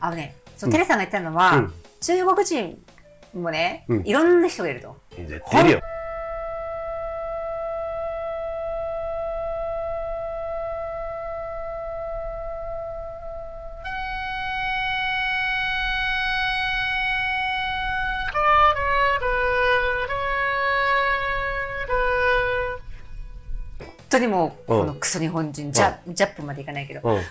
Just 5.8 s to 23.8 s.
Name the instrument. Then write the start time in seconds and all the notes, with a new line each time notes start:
oboe
5.80 E5
13.84 F#5
18.33 D5
18.74 C#5
19.21 B4
20.08 C#5
21.88 B4